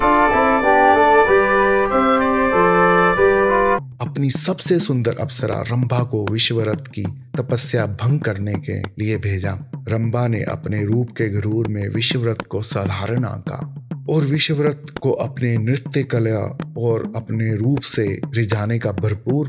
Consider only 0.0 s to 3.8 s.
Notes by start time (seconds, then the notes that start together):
0.00 D4 F4 A4 D5
0.32 C4 E4
0.61 B3 D4 G4
0.92 A3 A4
1.24 G3 G4 B4
1.89 C4 C5 E5
2.19 D5
2.51 F3 A4
3.15 G3 G4 B4
3.48 F4